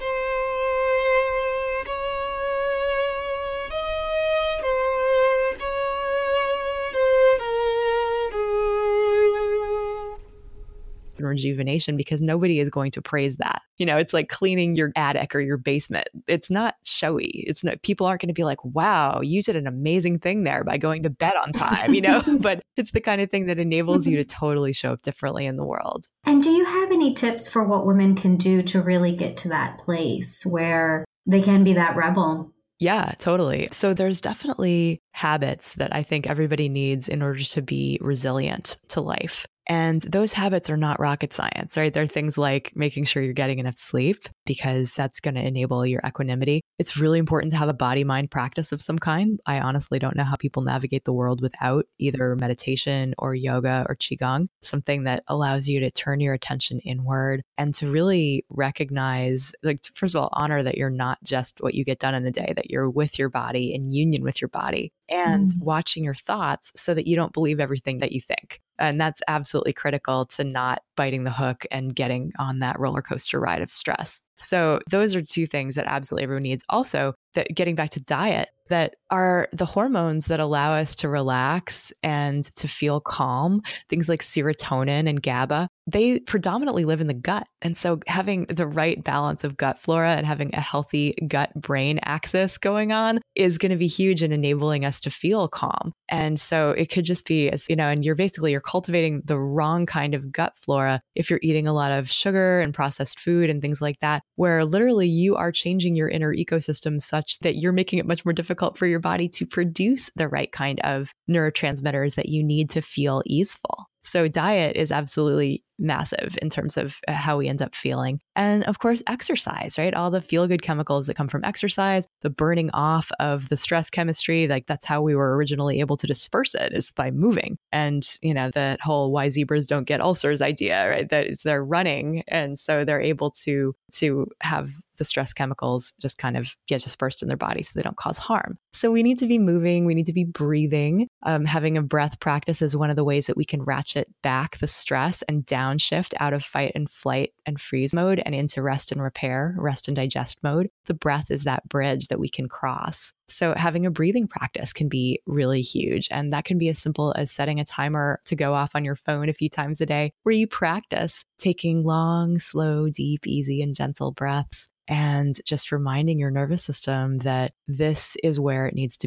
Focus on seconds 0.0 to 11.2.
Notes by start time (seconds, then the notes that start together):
0.00 C5
1.85 C#5
3.70 D#5
4.62 C5
5.59 C#5
6.93 C5
7.38 A#4
8.30 G#4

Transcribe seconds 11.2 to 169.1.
and rejuvenation because nobody is going to praise that. You know, it's like cleaning your attic or your basement. It's not showy. It's not people aren't going to be like, "Wow, you did an amazing thing there by going to bed on time," you know, but it's the kind of thing that enables you to totally show up differently in the world. And do you have any tips for what women can do to really get to that place where they can be that rebel yeah, totally. So there's definitely habits that I think everybody needs in order to be resilient to life. And those habits are not rocket science, right? They're things like making sure you're getting enough sleep because that's going to enable your equanimity. It's really important to have a body mind practice of some kind. I honestly don't know how people navigate the world without either meditation or yoga or Qigong, something that allows you to turn your attention inward and to really recognize, like, first of all, honor that you're not just what you get done in a day, that you're with your body in union with your body and mm. watching your thoughts so that you don't believe everything that you think. And that's absolutely critical to not biting the hook and getting on that roller coaster ride of stress. So those are two things that absolutely everyone needs. Also, that getting back to diet, that are the hormones that allow us to relax and to feel calm, things like serotonin and GABA, they predominantly live in the gut. And so having the right balance of gut flora and having a healthy gut brain axis going on is going to be huge in enabling us to feel calm. And so it could just be as, you know, and you're basically you're cultivating the wrong kind of gut flora if you're eating a lot of sugar and processed food and things like that, where literally you are changing your inner ecosystem such that you're making it much more difficult for your body to produce the right kind of neurotransmitters that you need to feel easeful. So diet is absolutely massive in terms of uh, how we end up feeling. And of course, exercise, right? All the feel good chemicals that come from exercise, the burning off of the stress chemistry, like that's how we were originally able to disperse it is by moving. And, you know, that whole why zebras don't get ulcers idea, right? That is they're running. And so they're able to, to have the stress chemicals just kind of get dispersed in their body so they don't cause harm. So we need to be moving. We need to be breathing. Um, having a breath practice is one of the ways that we can ratchet back the stress and downshift out of fight and flight and freeze mode and into rest and repair, rest and digest mode. The breath is that bridge that we can cross. So having a breathing practice can be really huge. And that can be as simple as setting a timer to go off on your phone a few times a day where you practice taking long, slow, deep, easy, and gentle breaths and just reminding your nervous system that this is where it needs to